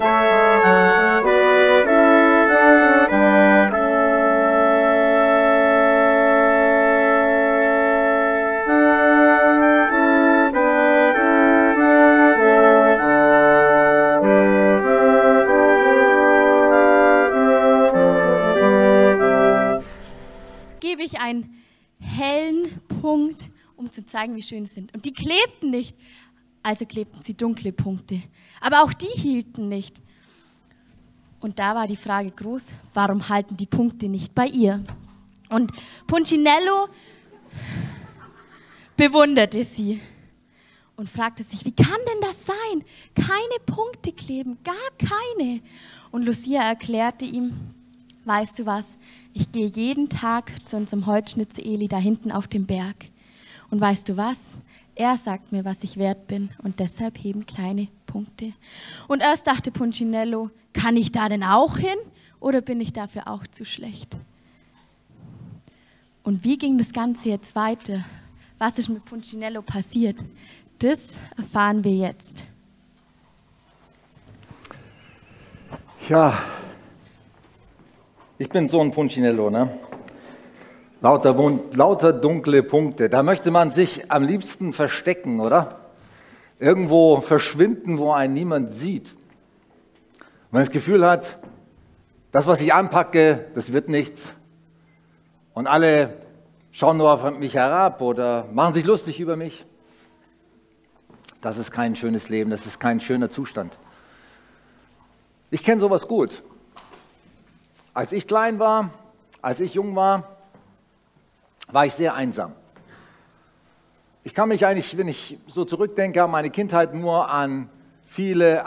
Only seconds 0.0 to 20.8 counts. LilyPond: <<
  \new Staff \with { instrumentName = "clarinet" } { \time 4/4 \tempo 4 = 97 e''4 fis''4 d''4 e''4 | fis''4 g''4 e''2~ | e''1~ | e''2 fis''4. g''8 |
a''4 g''2 fis''4 | e''4 fis''2 b'4 | e''4 g''2 f''4 | e''4 d''2 e''4 | }
  \new Staff \with { instrumentName = "trumpet" } { \time 4/4 cis''2 b'4 a'4~ | a'4 b'4 a'2~ | a'1~ | a'1~ |
a'4 b'4 a'2~ | a'2. g'4~ | g'1~ | g'4 a'4 g'2 | }
  \new Staff \with { instrumentName = "horn" } { \time 4/4 a'2 fis'4 e'4 | d'8 cis'8 d'4 cis'2~ | cis'1~ | cis'2 d'2 |
e'4 d'4 e'4 d'4 | cis'4 d'2. | c'4 d'8 c'8 d'2 | c'4. b16 a16 b4 g4 | }
  \new Staff \with { instrumentName = "bassoon" } { \time 4/4 a8 gis8 fis8 a8 b4 cis'4 | d'4 g4 a2~ | a1~ | a2 d'2 |
cis'4 b4 cis'4 d'4 | a4 d2 g4 | c'4 b2. | c'4 f4 g4 c4 | }
>>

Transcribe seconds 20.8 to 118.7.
gebe ich einen hellen Punkt, um zu zeigen, wie schön sie sind. Und die klebten nicht, also klebten sie dunkle Punkte. Aber auch die hielten nicht. Und da war die Frage groß, warum halten die Punkte nicht bei ihr? Und Punchinello bewunderte sie und fragte sich, wie kann denn das sein? Keine Punkte kleben, gar keine. Und Lucia erklärte ihm, weißt du was, ich gehe jeden Tag zu unserem Holzschnitzer da hinten auf dem Berg. Und weißt du was? Er sagt mir, was ich wert bin und deshalb heben kleine Punkte. Und erst dachte Punchinello, kann ich da denn auch hin oder bin ich dafür auch zu schlecht? Und wie ging das Ganze jetzt weiter? Was ist mit Punchinello passiert? Das erfahren wir jetzt. Ja, ich bin so ein Punchinello, ne? Lauter, lauter dunkle Punkte. Da möchte man sich am liebsten verstecken, oder? Irgendwo verschwinden, wo einen niemand sieht. Wenn man das Gefühl hat, das, was ich anpacke, das wird nichts. Und alle schauen nur auf mich herab oder machen sich lustig über mich. Das ist kein schönes Leben, das ist kein schöner Zustand. Ich kenne sowas gut. Als ich klein war, als ich jung war, war ich sehr einsam. Ich kann mich eigentlich, wenn ich so zurückdenke, an meine Kindheit nur an viele